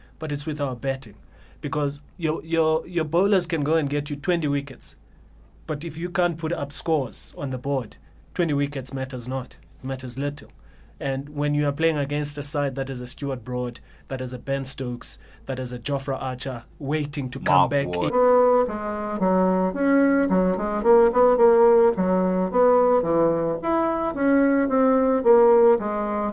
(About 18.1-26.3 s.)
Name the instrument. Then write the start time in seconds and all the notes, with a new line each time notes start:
bassoon
18.10 B3
18.67 G#3
19.19 F#3
19.73 C#4
20.29 F#3
20.57 G#3
20.83 A#3
21.12 B3
21.37 A#3
21.96 F#3
22.51 B3
23.02 E3
23.62 E4
24.15 C#4
24.68 C4
25.23 A#3
25.79 G#3